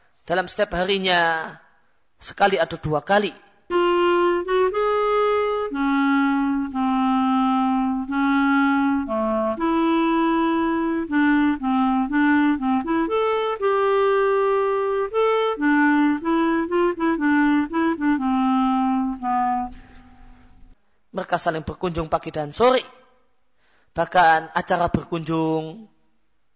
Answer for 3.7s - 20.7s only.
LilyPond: \new Staff \with { instrumentName = "clarinet" } { \time 4/4 \tempo 4 = 120 f'4. fis'8 gis'2 | cis'2 c'2~ | c'8. cis'2 a4 e'16~ | e'2~ e'8. d'4 c'16~ |
c'8. d'4 c'8 e'8 a'4 g'16~ | g'2~ g'8. a'4 d'16~ | d'4 e'4 f'8 e'8 d'4 | e'8 d'8 c'2 b4 | }